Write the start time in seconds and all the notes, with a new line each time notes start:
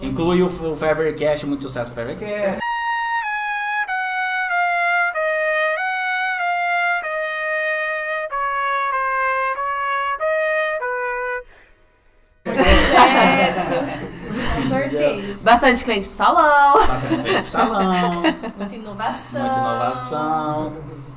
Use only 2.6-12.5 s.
2.60 A#5
3.22 G#5
3.87 F#5
4.49 F5
5.14 D#5
5.76 F#5
6.39 F5
7.02 D#5
8.30 C#5
8.92 C5
9.55 C#5
10.19 D#5
10.80 B4